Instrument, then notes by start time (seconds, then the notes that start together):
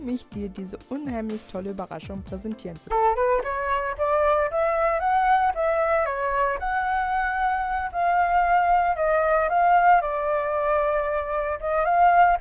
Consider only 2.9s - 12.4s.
flute
2.90 A4
3.15 B4
3.43 C#5
3.97 D5
4.51 E5
4.99 F#5
5.54 E5
6.05 C#5
6.59 F#5
7.92 F5
8.96 D#5
9.49 F5
10.01 D5
11.60 D#5
11.84 F5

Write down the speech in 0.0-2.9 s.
mich, dir diese unheimlich tolle Überraschung präsentieren zu